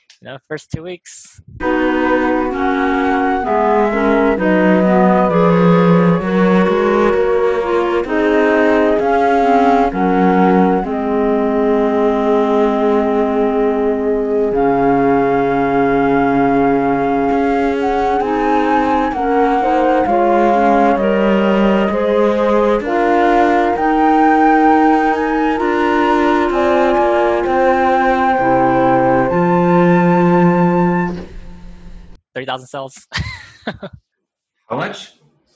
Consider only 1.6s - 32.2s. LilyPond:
<<
  \new Staff \with { instrumentName = "flute" } { \time 4/4 \tempo 4 = 65 b'4 fis''4 e''4 dis''4 | d''16 cis''2~ cis''8. dis''4 | f''4 fis''4 dis''2~ | dis''2 f''2~ |
f''4. fis''8 gis''4 fis''4 | f''4 dis''2 f''4 | g''4. gis''8 ais''4 gis''4 | g''2 a''2 | }
  \new Staff \with { instrumentName = "horn" } { \time 4/4 fis'2 gis'8 ais'8 b'4~ | b'4 ais'2 gis'4~ | gis'4 ais'4 gis'2~ | gis'1~ |
gis'2. ais'8 c''8 | cis''2 c''4 ais'4~ | ais'2. d''4 | c''1 | }
  \new Staff \with { instrumentName = "clarinet" } { \time 4/4 dis'4 cis'4 b8 cis'8 dis'8 b8 | gis'4 fis'4. f'8 dis'4 | cis'8 c'8 cis'4 c'2~ | c'2 cis'2~ |
cis'2 dis'4 cis'8 dis'8 | f'8 cis'8 ais'4 gis'4 f'4 | dis'2 f'2~ | f'4 e'4 f'2 | }
  \new Staff \with { instrumentName = "cello" } { \time 4/4 b4 ais4 gis4 fis4 | f4 fis8 gis8 ais4 c'4 | cis'4 fis4 gis2~ | gis2 cis2~ |
cis4 cis'4 c'4 ais4 | gis4 g4 gis4 d'4 | dis'2 d'4 c'8 ais8 | c'4 c4 f2 | }
>>